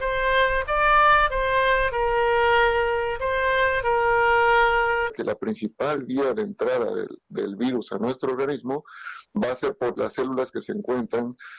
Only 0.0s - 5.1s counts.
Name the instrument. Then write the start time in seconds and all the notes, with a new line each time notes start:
oboe
0.00 C5
0.67 D5
1.30 C5
1.91 A#4
3.19 C5
3.83 A#4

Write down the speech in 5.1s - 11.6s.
Que la principal vía de entrada del, virus a nuestro organismo va a ser por las células que se encuentran